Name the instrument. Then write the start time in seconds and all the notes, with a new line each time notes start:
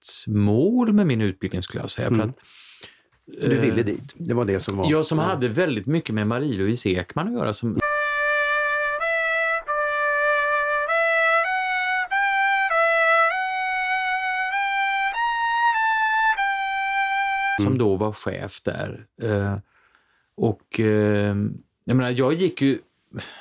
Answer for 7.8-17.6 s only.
trumpet
7.80 D5
8.99 E5
9.67 D5
10.87 E5
11.44 F#5
12.10 G5
12.70 E5
13.30 F#5
14.51 G5
15.13 A#5
15.74 A5
16.37 G5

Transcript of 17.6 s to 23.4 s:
som då var chef där. Eh, och eh, jag menar, jag gick ju...